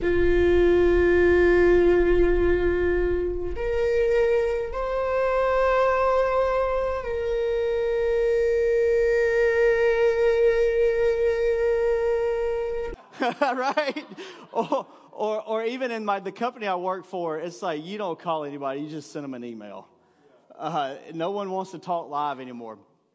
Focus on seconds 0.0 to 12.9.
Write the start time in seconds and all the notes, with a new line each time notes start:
0.02 F4
3.56 A#4
4.73 C5
7.03 A#4